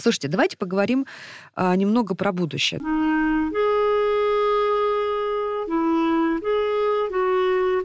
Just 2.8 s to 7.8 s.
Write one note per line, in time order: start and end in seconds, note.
2.80 3.51 D#4
3.51 5.67 G#4
5.67 6.39 E4
6.41 7.09 G#4
7.09 7.82 F#4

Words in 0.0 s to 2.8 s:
Слушайте, давайте поговорим а, немного про будущее.